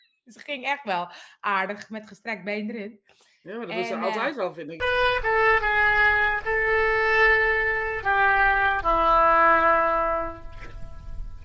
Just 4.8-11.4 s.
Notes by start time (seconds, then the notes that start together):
4.80 B4
5.23 A4
5.61 G#4
6.45 A4
8.03 G4
8.83 E4